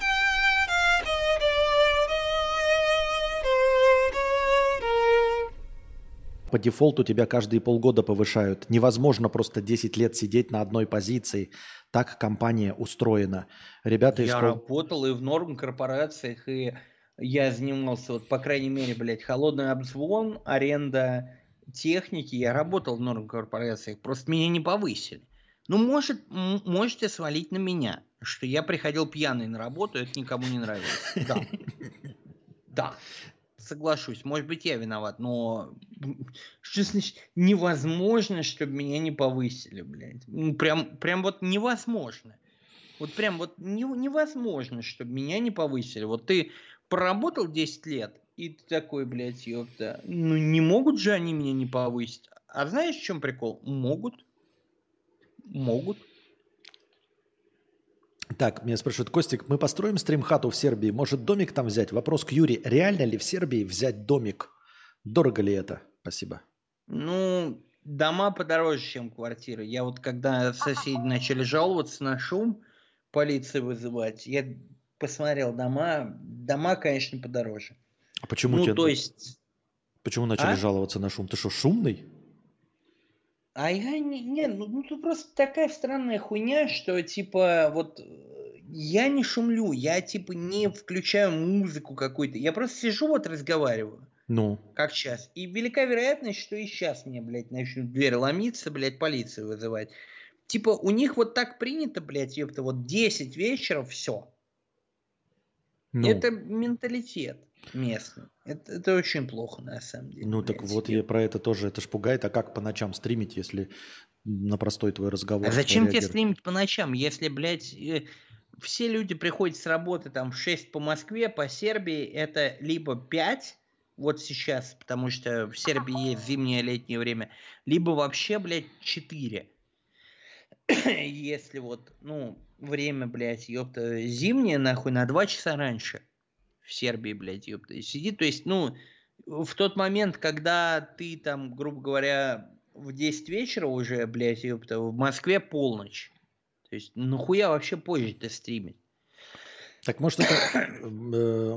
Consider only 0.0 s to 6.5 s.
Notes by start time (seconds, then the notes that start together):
0.00 G5
0.68 F5
1.05 D#5
1.39 D5
2.07 D#5
3.43 C5
4.12 C#5
4.80 A#4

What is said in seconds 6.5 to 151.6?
по дефолту тебя каждые полгода повышают. Невозможно просто 10 лет сидеть на одной позиции. Так компания устроена. Ребята из Я кол- работал и в норм корпорациях, и я занимался, вот, по крайней мере, блядь, холодный обзвон, аренда техники. Я работал в норм корпорациях, просто меня не повысили. Ну, может, можете свалить на меня, что я приходил пьяный на работу, это никому не нравится. Да. Да. Соглашусь, может быть, я виноват, но что значит невозможно, чтобы меня не повысили, блядь. Ну, прям, прям вот невозможно. Вот прям вот не- невозможно, чтобы меня не повысили. Вот ты проработал 10 лет, и ты такой, блядь, ёпта, ну не могут же они меня не повысить. А знаешь, в чем прикол? Могут. Могут. Так, меня спрашивают, Костик, мы построим стрим-хату в Сербии, может домик там взять? Вопрос к Юре, реально ли в Сербии взять домик? Дорого ли это? Спасибо. Ну, дома подороже, чем квартиры. Я вот когда соседи начали жаловаться на шум, полицию вызывать, я посмотрел дома, дома, конечно, подороже. А почему ну, тебе- то есть... Почему начали А? жаловаться на шум? Ты что, шумный? А я не, не ну, ну тут просто такая странная хуйня, что типа вот я не шумлю, я типа не включаю музыку какую-то, я просто сижу вот разговариваю, Ну, как сейчас. И велика вероятность, что и сейчас мне, блядь, начнут дверь ломиться, блядь, полицию вызывать. Типа у них вот так принято, блядь, ёпта, вот 10 вечера, все. Ну, Это менталитет местный. Это, это очень плохо, на самом деле. ну так вот я про это тоже, это ж пугает. А как по ночам стримить, если на простой твой разговор? А зачем тебе стримить по ночам, если, блядь, все люди приходят с работы там в 6 по Москве, по Сербии это либо 5, вот сейчас, потому что в Сербии есть зимнее летнее время, либо вообще, блядь, 4. Если вот, ну, время, блядь, ёпта, зимнее, нахуй, на 2 часа раньше в Сербии, блядь, ёпта, сидит, то есть, ну, в тот момент, когда ты там, грубо говоря, в 10 вечера уже, блядь, ёпта, в Москве полночь. То есть, нахуя вообще позже-то стримить? Так может это, э,